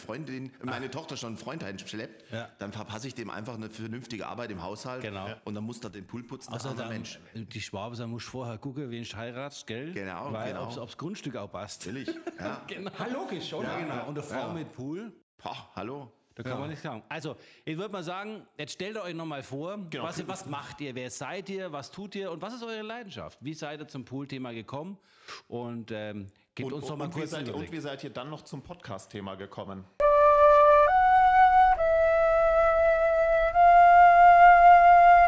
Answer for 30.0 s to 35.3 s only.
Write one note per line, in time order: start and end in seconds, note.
30.00 30.87 D5
30.87 31.75 F#5
31.76 33.53 E5
33.53 35.27 F5